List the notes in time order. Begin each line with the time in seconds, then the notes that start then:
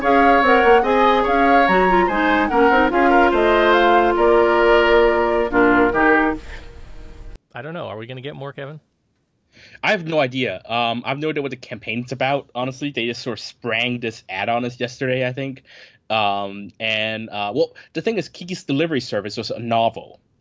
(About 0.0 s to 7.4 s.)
0.00 C#4 G#4 C#5 F5
0.41 C4 A#4 F#5
0.64 A#3
0.82 C4 G#4 D#5 G#5
1.22 C#4 C#5 F5
1.67 F#3 F#4 A#5
1.89 F4
2.06 G#3 D#4 C5 G#5
2.47 A#3 C#4 A#4 F#5
2.70 C4 D#4
2.89 C#4 F4 G#4 F5
3.09 A#4
3.31 A3 C5 D#5
3.72 F5
4.16 A#3 A#4 D5
5.49 A#2 D4 F4 A#4
5.92 D#3 D#4 G4